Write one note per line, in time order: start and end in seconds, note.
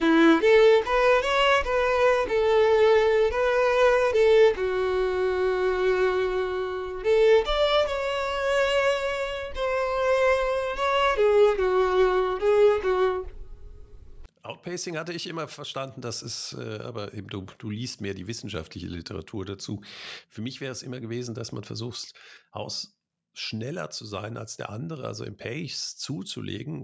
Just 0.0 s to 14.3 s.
0.00 0.41 E4
0.41 0.82 A4
0.85 1.22 B4
1.22 1.63 C#5
1.64 2.26 B4
2.28 3.30 A4
3.30 4.12 B4
4.12 4.54 A4
4.56 7.03 F#4
7.03 7.44 A4
7.45 7.86 D5
7.86 9.52 C#5
9.55 10.76 C5
10.76 11.16 C#5
11.16 11.58 G#4
11.58 12.39 F#4
12.39 12.81 G#4
12.83 13.24 F#4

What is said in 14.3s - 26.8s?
Outpacing hatte ich immer verstanden, das ist, äh, aber eben du, du liest mehr die wissenschaftliche Literatur dazu. Für mich wäre es immer gewesen, dass man versucht, aus schneller zu sein als der andere, also im Pace zuzulegen.